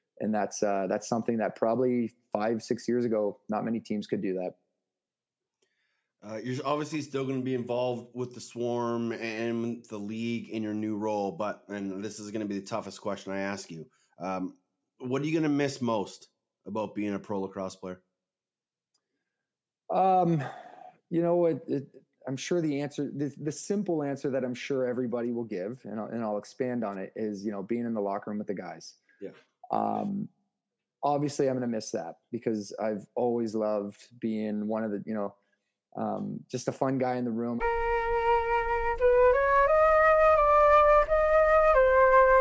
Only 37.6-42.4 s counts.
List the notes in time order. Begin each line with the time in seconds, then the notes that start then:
37.60 A#4
38.99 B4
39.32 C#5
39.67 D#5
40.36 D5
41.07 D#5
41.74 C5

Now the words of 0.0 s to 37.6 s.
and that's uh, that's something that probably five six years ago not many teams could do that. Uh, you're obviously still going to be involved with the swarm and the league in your new role but and this is going to be the toughest question i ask you. Um, what are you going to miss most about being a pro lacrosse player? Um you know it, it, i'm sure the answer the, the, simple answer that i'm sure everybody will give and I'll, and I'll expand on it is you know being in the locker room with the guys. Yeah um, obviously, I'm going to miss that because I've always loved being one of the, you know, um, just a fun guy in the room.